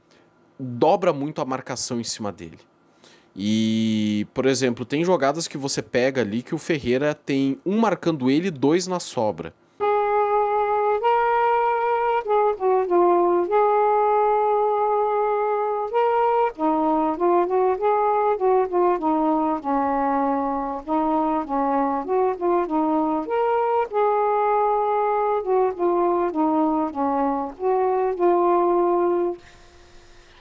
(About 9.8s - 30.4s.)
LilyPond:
\new Staff \with { instrumentName = "saxophone" } { \time 4/4 \tempo 4 = 98 gis'2 ais'2 | gis'8 fis'8 f'4 gis'2~ | gis'2 ais'4 dis'4 | f'8 fis'8 gis'4 fis'8 f'8 dis'4 |
cis'2 dis'4 cis'4 | fis'8 f'8 dis'4 ais'4 gis'4~ | gis'4. fis'8 f'4 dis'4 | cis'4 fis'4 f'2 | }